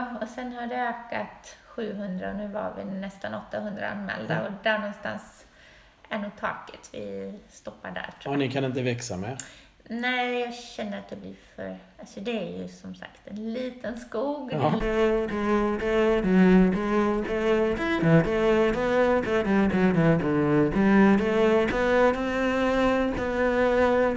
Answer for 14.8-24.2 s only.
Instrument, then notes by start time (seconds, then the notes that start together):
cello
14.80 A3
15.30 G#3
15.80 A3
16.23 F#3
16.74 G#3
17.27 A3
17.77 E4
18.01 E3
18.24 A3
18.73 B3
19.25 A3
19.45 G3
19.72 F#3
19.94 E3
20.22 D3
20.74 G3
21.18 A3
21.71 B3
22.14 C4
23.17 B3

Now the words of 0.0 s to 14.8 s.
och sen har det ökat 700 och nu var vi nästan 800 anmälda Mm. och där någonstans är nog taket. Vi stoppar där tror Och jag. ni kan inte växa mer? Nej, jag känner att det blir för... Alltså det är ju som sagt en liten skog, Ja.